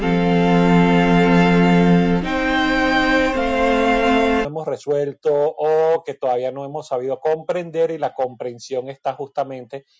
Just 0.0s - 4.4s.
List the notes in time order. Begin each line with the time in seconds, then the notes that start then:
0.00 F3 C4 A4 F5
2.22 C4 D#4 C5 G5
3.32 A3 C4 F5